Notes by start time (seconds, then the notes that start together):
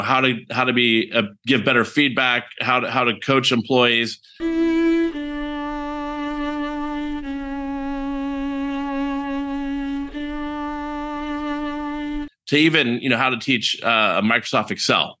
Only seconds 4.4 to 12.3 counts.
4.40 E4
5.12 D4
7.23 C#4
10.13 D4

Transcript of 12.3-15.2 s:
to even you know how to teach uh, Microsoft Excel,